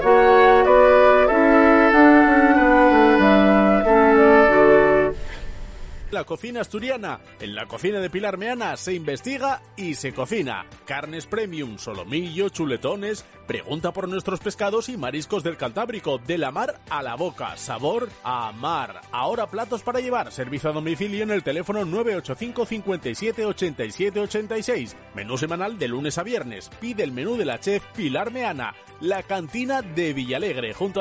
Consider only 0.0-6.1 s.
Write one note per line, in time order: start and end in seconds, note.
0.00 0.65 A#3
0.00 1.30 F#4
0.00 0.64 C#5
0.00 0.65 F#5
0.65 1.29 B3
0.65 1.27 B4
0.65 1.27 D5
1.27 1.92 C#4
1.27 1.92 E4
1.27 2.54 A4
1.27 1.90 E5
1.91 2.24 D4
1.91 3.84 D4
1.91 3.19 F#5
2.26 2.58 C#4
2.56 2.89 B3
2.56 3.83 B4
2.89 3.18 A3
3.18 3.82 G3
3.18 4.16 E5
3.84 4.47 A3
3.84 4.48 C#4
3.84 5.12 A4
4.17 5.12 D5
4.47 5.11 D3
4.47 5.12 F#4